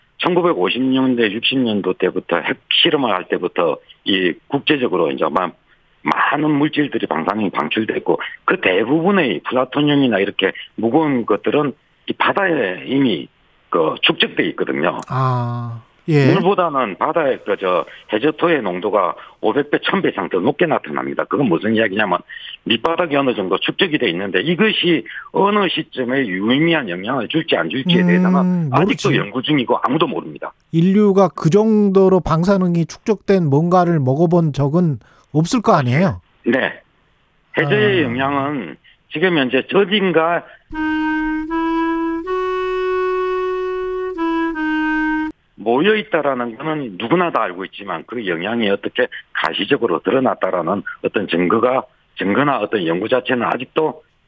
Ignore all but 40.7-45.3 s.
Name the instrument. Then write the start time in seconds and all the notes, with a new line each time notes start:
clarinet
40.72 D#4
41.47 E4
42.23 F#4
44.15 E4
44.53 D#4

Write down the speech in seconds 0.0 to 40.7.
1950년대, 60년도 때부터 핵 실험을 할 때부터 이 국제적으로 이제 많은 물질들이 방사능이 방출됐고 그 대부분의 플라토늄이나 이렇게 무거운 것들은 이 바다에 이미 그 축적돼 있거든요. 아. 예. 물보다는 바다의 그저 해저토의 농도가 500배, 1000배 이상 더 높게 나타납니다. 그건 무슨 이야기냐면 밑바닥이 어느 정도 축적이 돼 있는데 이것이 어느 시점에 유의미한 영향을 줄지 안 줄지에 음, 대해서는 아직도 연구 중이고 아무도 모릅니다. 인류가 그 정도로 방사능이 축적된 뭔가를 먹어본 적은 없을 거 아니에요? 네. 해저의 아. 영향은 지금 현재 저딘가